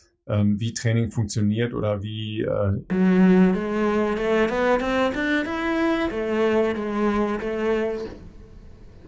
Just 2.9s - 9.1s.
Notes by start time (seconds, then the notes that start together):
2.90 F#3
3.54 G#3
4.17 A3
4.49 B3
4.80 C4
5.14 D4
5.45 E4
6.10 A3
6.75 G#3
7.40 A3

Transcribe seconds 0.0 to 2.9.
ähm, wie Training funktioniert oder wie äh,